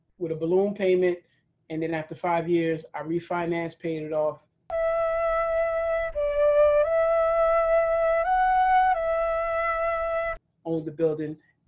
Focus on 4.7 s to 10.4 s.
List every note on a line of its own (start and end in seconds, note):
4.70 6.11 E5
6.14 6.83 D5
6.83 8.24 E5
8.24 8.94 F#5
8.94 10.35 E5